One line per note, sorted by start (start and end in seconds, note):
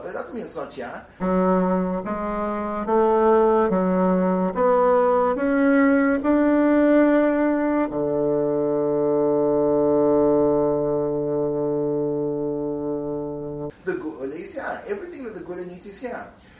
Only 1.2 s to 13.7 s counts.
1.20 2.01 F#3
2.04 2.86 G#3
2.86 3.69 A3
3.69 4.53 F#3
4.54 5.35 B3
5.35 6.18 C#4
6.22 7.89 D4
7.90 13.70 D3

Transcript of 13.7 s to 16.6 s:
The geula is here. Everything that the geula needs is here.